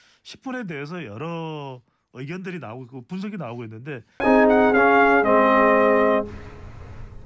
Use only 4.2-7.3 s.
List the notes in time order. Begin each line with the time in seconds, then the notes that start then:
4.20 C4 D#4 G#4 G#5
4.48 F#5
4.73 C#4 F5
5.22 G#3 C4 D#5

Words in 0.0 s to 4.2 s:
10분에 대해서 여러 의견들이 나오고 분석이 나오고 있는데